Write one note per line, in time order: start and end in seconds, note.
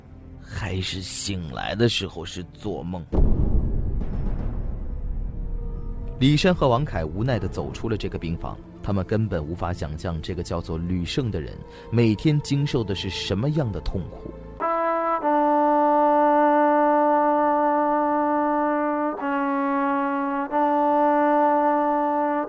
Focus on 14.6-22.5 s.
14.60 15.21 E4
15.21 19.17 D4
19.20 20.50 C#4
20.50 22.48 D4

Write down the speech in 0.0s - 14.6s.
还是醒来的时候是做梦？李山和王凯无奈的走出了这个病房，他们根本无法想象这个叫做吕胜的人每天经受的是什么样的痛苦。